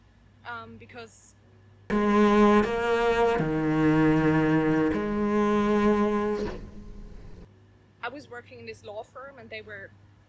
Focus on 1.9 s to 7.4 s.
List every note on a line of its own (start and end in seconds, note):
1.90 2.64 G#3
2.64 3.39 A#3
3.39 4.91 D#3
4.93 6.45 G#3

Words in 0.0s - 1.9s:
um, because